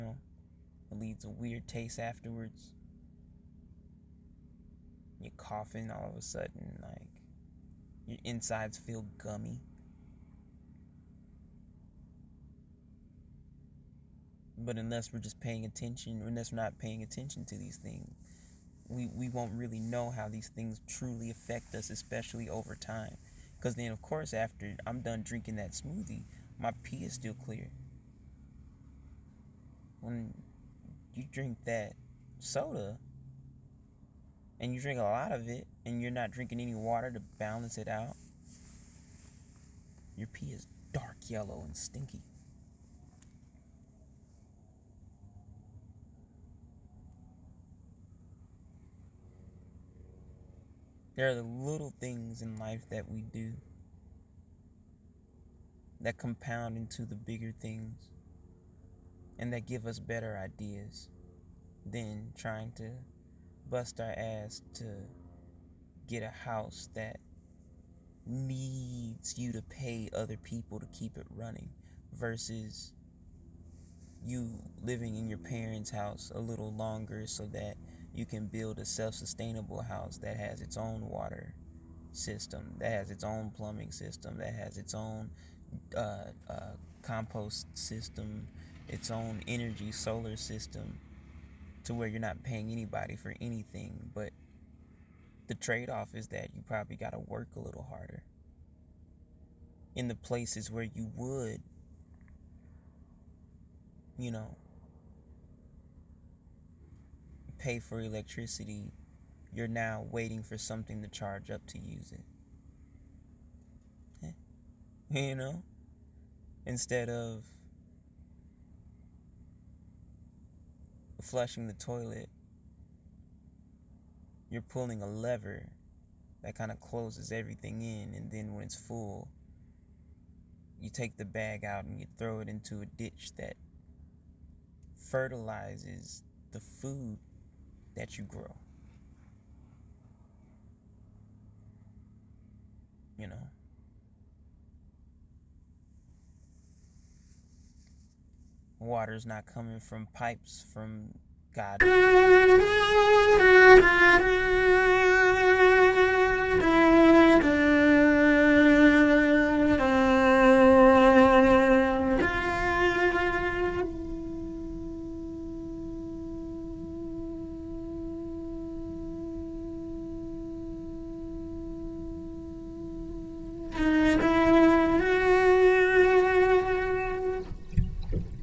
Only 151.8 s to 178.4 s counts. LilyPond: \new Staff \with { instrumentName = "cello" } { \time 4/4 \tempo 4 = 75 fis'4 gis'4 fis'8 f'8 fis'4~ | fis'2 e'4 d'4~ | d'2 c'2~ | c'4 f'2 e'4~ |
e'1~ | e'1~ | e'2.~ e'8 dis'8 | e'4 fis'2. | }